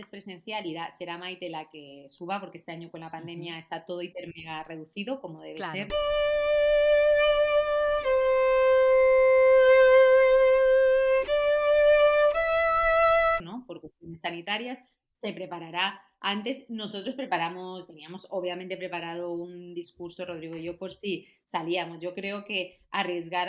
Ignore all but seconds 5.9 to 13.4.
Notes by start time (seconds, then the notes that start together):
5.90 D5
8.03 C5
11.27 D5
12.33 E5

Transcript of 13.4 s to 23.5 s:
¿no? Por cuestiones sanitarias. Se preparará antes nosotros preparamos, teníamos obviamente preparado un discurso, Rodrigo y yo, por si salíamos. Yo creo que arriesgar